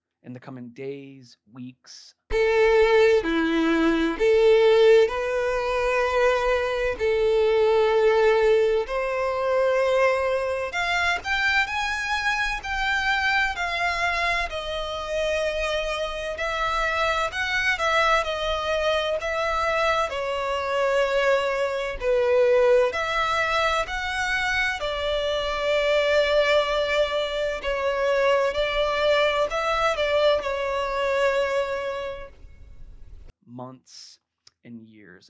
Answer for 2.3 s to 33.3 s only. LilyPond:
\new Staff \with { instrumentName = "violin" } { \time 4/4 \tempo 4 = 64 a'4 e'4 a'4 b'4~ | b'4 a'2 c''4~ | c''4 f''8 g''8 gis''4 g''4 | f''4 dis''2 e''4 |
fis''8 e''8 dis''4 e''4 cis''4~ | cis''4 b'4 e''4 fis''4 | d''2. cis''4 | d''4 e''8 d''8 cis''2 | }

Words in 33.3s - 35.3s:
months, and years.